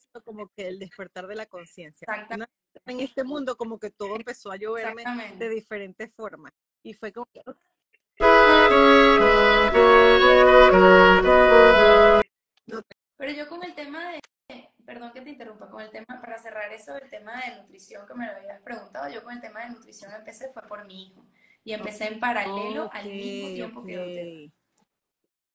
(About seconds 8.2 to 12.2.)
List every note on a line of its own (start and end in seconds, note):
8.20 8.46 E4
8.20 9.70 G#4
8.20 8.70 B4
8.20 10.20 E5
8.46 8.69 D#4
8.69 9.19 C#4
8.69 9.20 C#5
9.19 9.69 G#3
9.19 9.71 B4
9.71 10.20 A#3
9.71 11.73 F#4
9.71 10.46 C#5
10.20 10.70 B3
10.20 10.69 D#5
10.46 10.71 B4
10.69 11.22 F#3
10.69 11.22 A#4
10.69 11.20 C#5
11.23 11.48 B3
11.23 12.22 B4
11.23 11.72 D#5
11.49 11.74 A#3
11.72 12.22 G#3
11.72 12.22 G#4
11.72 12.22 E5